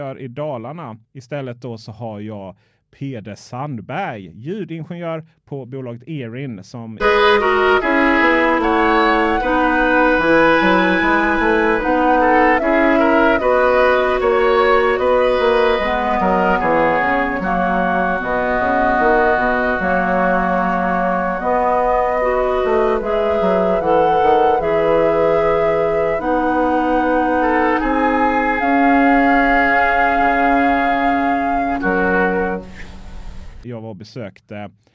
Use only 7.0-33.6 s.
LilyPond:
<<
  \new Staff \with { instrumentName = "flute" } { \time 4/4 \tempo 4 = 75 dis''4 e''4 fis''2 | gis''2 fis''4 e''4 | dis''4 cis''4 dis''2 | cis''2 dis''2 |
cis''2 dis''2 | e''4 fis''4 e''2 | fis''2 gis''4 f''4~ | f''2. ais'4 | }
  \new Staff \with { instrumentName = "oboe" } { \time 4/4 b'8 ais'8 gis'4 cis''4 b'4~ | b'2~ b'8 a'8 gis'8 ais'8 | b'4 cis''4 b'4. ais'8 | gis'4 fis'2.~ |
fis'2. b'4~ | b'1~ | b'4. a'8 gis'2~ | gis'2. fis'4 | }
  \new Staff \with { instrumentName = "clarinet" } { \time 4/4 gis'8 fis'8 e'2 dis'4 | e'2 dis'4 e'4 | fis'2. b4~ | b4 ais4 b2 |
ais2 b4 fis'4 | gis'4 a'4 gis'2 | dis'2. cis'4~ | cis'1 | }
  \new Staff \with { instrumentName = "bassoon" } { \time 4/4 gis4 cis'8 b8 a4 b4 | e8 fis8 gis8 a8 b4 cis'4 | b4 ais4 b8 ais8 gis8 fis8 | e8 cis8 fis4 b,8 cis8 dis8 b,8 |
fis2 b4. a8 | gis8 fis8 e8 dis8 e2 | b2 c'4 cis'4~ | cis'4 cis2 fis4 | }
>>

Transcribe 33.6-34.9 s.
jag var och besökte